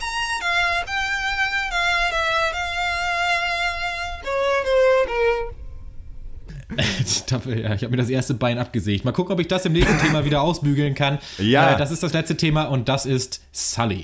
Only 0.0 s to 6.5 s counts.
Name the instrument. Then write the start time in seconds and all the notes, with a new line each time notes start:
violin
0.00 A#5
0.40 F5
0.87 G5
1.71 F5
2.11 E5
2.52 F5
4.24 C#5
4.64 C5
5.07 A#4